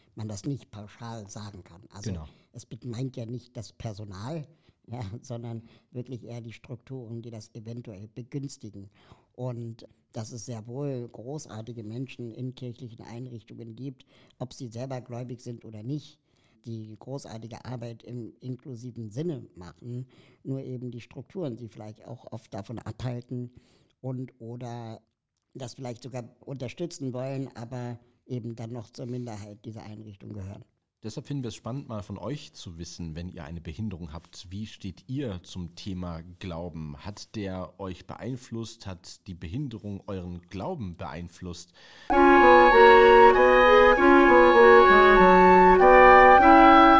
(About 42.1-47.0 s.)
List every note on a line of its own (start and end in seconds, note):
42.10 42.39 C#4
42.10 42.71 F4
42.10 43.34 C#5
42.10 42.71 G#5
42.39 42.70 B3
42.71 43.33 A#3
42.71 43.63 F#4
42.71 43.33 A#5
43.33 43.96 B3
43.33 43.95 D#5
43.33 45.15 G#5
43.65 43.95 G#4
43.95 44.27 C#4
43.95 44.58 F4
43.95 45.79 C#5
44.27 44.52 B3
44.52 44.83 A#3
44.52 46.40 F#4
44.89 45.18 G#3
45.15 45.79 F#3
45.15 45.76 A5
45.77 46.38 B3
45.77 46.40 D5
45.77 47.00 G5
46.38 46.99 C#4
46.38 47.00 E4
46.38 47.00 E5